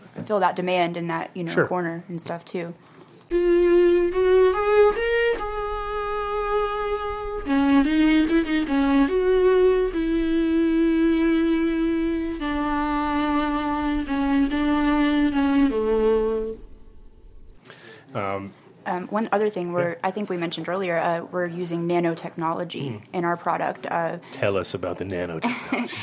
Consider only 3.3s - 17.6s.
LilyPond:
\new Staff \with { instrumentName = "viola" } { \time 4/4 \tempo 4 = 145 f'2 fis'4 gis'4 | ais'4 gis'2.~ | gis'2 cis'4 dis'4 | e'8 dis'8 cis'4 fis'2 |
e'1~ | e'2 d'2~ | d'2 cis'4 d'4~ | d'4 cis'4 a2 | }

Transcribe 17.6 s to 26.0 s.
Um, one other thing we're I think we mentioned earlier uh, we're using nanotechnology Hmm. in our product. Uh, Tell us about the nanotechnology.